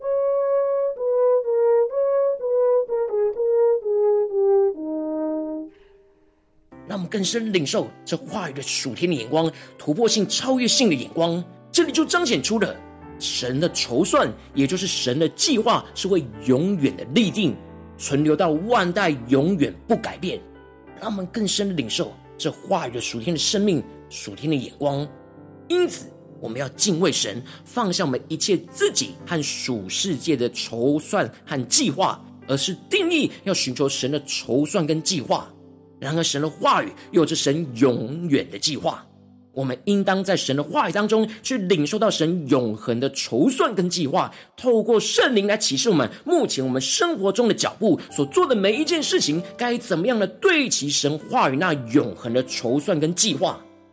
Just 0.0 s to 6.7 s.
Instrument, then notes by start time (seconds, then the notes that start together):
horn
0.00 C#5
0.96 B4
1.44 A#4
1.89 C#5
2.39 B4
2.88 A#4
3.08 G#4
3.35 A#4
3.81 G#4
4.29 G4
4.74 D#4